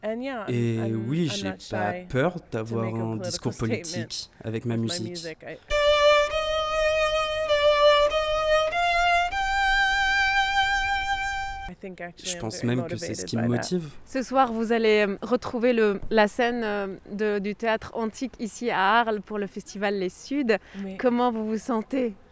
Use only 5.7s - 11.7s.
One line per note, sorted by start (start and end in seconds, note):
5.70 6.29 D5
6.30 7.48 D#5
7.48 8.08 D5
8.10 8.70 D#5
8.71 9.30 F5
9.30 11.69 G5